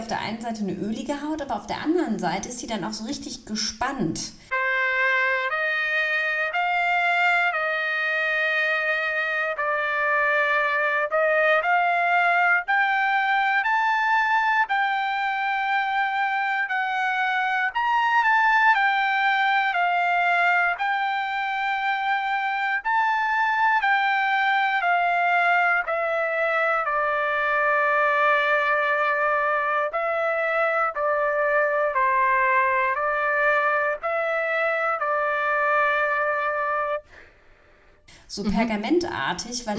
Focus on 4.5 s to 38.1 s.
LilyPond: \new Staff \with { instrumentName = "trumpet" } { \time 4/4 \tempo 4 = 59 c''4 dis''4 f''4 dis''4~ | dis''4 d''4. dis''8 f''4 | g''4 a''4 g''2 | fis''4 ais''8 a''8 g''4 f''4 |
g''2 a''4 g''4 | f''4 e''4 d''2~ | d''4 e''4 d''4 c''4 | d''4 e''4 d''2 | }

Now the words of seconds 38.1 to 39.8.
so mhm. pergamentartig, weil mhm.